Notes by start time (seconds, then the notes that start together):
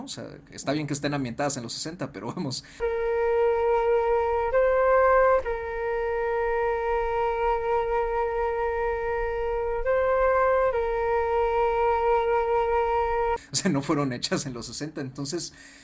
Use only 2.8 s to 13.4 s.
2.80 A#4
4.52 C5
5.44 A#4
9.84 C5
10.72 A#4